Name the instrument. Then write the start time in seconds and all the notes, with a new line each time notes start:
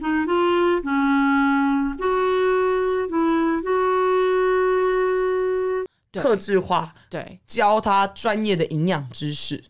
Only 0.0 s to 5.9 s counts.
clarinet
0.00 D#4
0.26 F4
0.82 C#4
1.98 F#4
3.08 E4
3.62 F#4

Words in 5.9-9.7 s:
克制化，对，教他专业的营养知识。